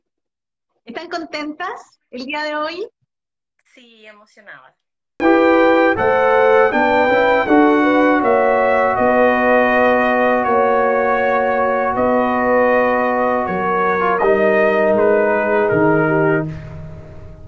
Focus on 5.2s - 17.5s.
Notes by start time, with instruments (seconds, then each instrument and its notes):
5.20 tuba E4, trombone G4, horn B4, trumpet G5
5.96 tuba A3, trombone A4, horn C5, trumpet F#5
6.71 tuba B3, trombone D4, horn B4, trumpet G5
7.08 tuba C#4, trombone E4
7.45 tuba D4, trombone F#4, horn A4, trumpet F#5
7.82 horn B4
8.20 tuba A#3, horn C#5, trumpet E5
8.96 tuba B3, horn B4, trumpet D#5
10.43 tuba A#3, trumpet C#5, horn C#5
11.94 tuba B3, horn B4, trumpet D#5
13.45 tuba F#3, horn A#4, trumpet C#5
13.99 trombone F4
14.18 tuba G3, trombone D#4, trumpet D#5
14.93 tuba G#3, trumpet B4
15.36 horn G#4
15.69 tuba D#3, trumpet A#4
16.06 horn G4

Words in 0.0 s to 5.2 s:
¿Están contentas el día de hoy? Sí, emocionadas.